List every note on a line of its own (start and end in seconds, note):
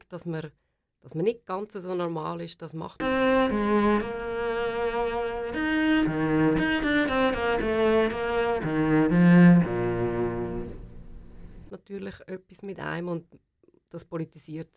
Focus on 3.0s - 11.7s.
3.00 3.50 C4
3.50 4.00 G#3
4.00 5.53 A#3
5.53 6.05 D#4
6.06 6.57 D#3
6.58 6.83 D#4
6.83 7.08 D4
7.08 7.33 C4
7.33 7.59 A#3
7.60 8.10 A3
8.10 8.61 A#3
8.63 9.10 D#3
9.10 9.61 F3
9.64 10.66 A#2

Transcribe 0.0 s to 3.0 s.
dass man, dass man nicht ganz so normal ist, das macht